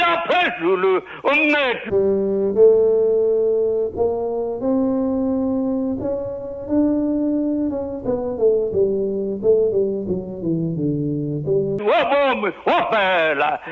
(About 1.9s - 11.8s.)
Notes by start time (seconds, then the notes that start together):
1.90 G3
2.54 A3
3.95 A#3
4.61 C4
6.00 C#4
6.68 D4
7.70 C#4
8.05 B3
8.38 A3
8.72 G3
9.42 A3
9.71 G3
10.08 F#3
10.42 E3
10.76 D3
11.45 G3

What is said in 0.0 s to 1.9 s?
phezulu umncedi